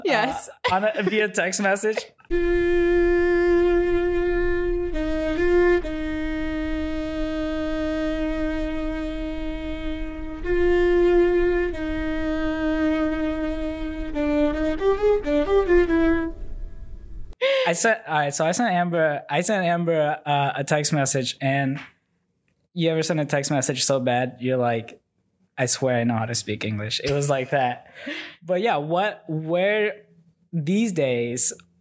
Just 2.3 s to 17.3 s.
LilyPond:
\new Staff \with { instrumentName = "viola" } { \time 4/4 \tempo 4 = 137 f'1~ | f'2 dis'4 f'4 | dis'1~ | dis'1~ |
dis'2~ dis'8 f'4.~ | f'4. dis'2~ dis'8~ | dis'2. d'4 | dis'8 g'8 gis'8 d'8 g'8 f'8 e'4 | }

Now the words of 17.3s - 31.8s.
I sent. All right, so I sent Amber. I sent Amber uh, a text message, and you ever send a text message so bad you're like, I swear I know how to speak English. It was like that. But yeah, what? Where these days?